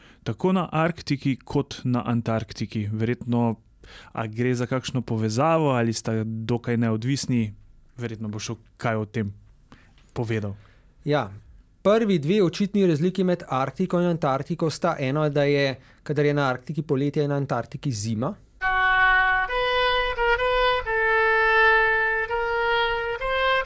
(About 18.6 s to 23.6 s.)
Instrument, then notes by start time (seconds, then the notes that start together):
oboe
18.61 F#4
19.48 B4
20.17 A#4
20.37 B4
20.85 A4
22.28 A#4
23.19 C5